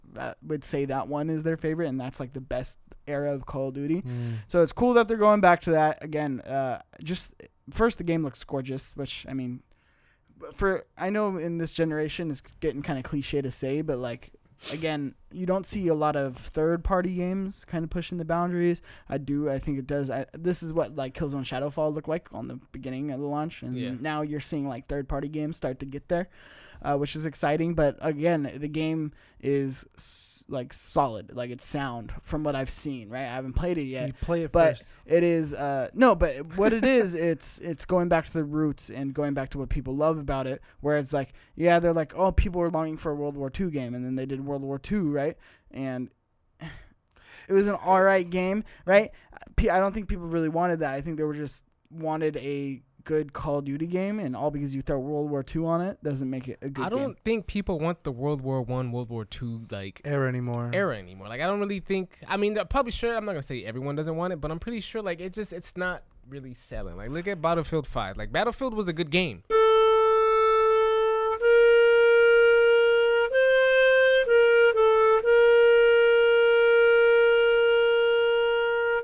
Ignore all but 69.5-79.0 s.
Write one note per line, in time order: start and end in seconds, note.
69.50 71.38 A4
71.40 73.30 A#4
73.30 74.25 C5
74.26 74.73 A#4
74.73 75.21 A4
75.22 79.03 A#4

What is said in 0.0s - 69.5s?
uh, would say that one is their favorite, and that's like the best era of Call of Duty. Mm. So it's cool that they're going back to that again. Uh, just first, the game looks gorgeous, which I mean, for I know in this generation it's getting kind of cliche to say, but like again, you don't see a lot of third party games kind of pushing the boundaries. I do. I think it does. I, this is what like Killzone Shadowfall looked like on the beginning of the launch, and Yeah. now you're seeing like third party games start to get there. Uh, which is exciting, but again, the game is s- like solid, like it's sound from what I've seen. Right, I haven't played it yet, You play it but first. it is uh no but what it is it's it's going back to the roots and going back to what people love about it whereas like yeah they're like oh people are longing for a world war ii game and then they did world war ii right? And it was an all right game right? I don't think people really wanted that. I think they were just wanted a good call of duty game and all because you throw world war ii on it doesn't make it a good I don't think people want the World War One, World War Two like era anymore. era anymore. Like I don't really think. I mean, I'm probably sure. I'm not gonna say everyone doesn't want it, but I'm pretty sure like it just it's not really selling. Like look at Battlefield Five. Like Battlefield was a good game.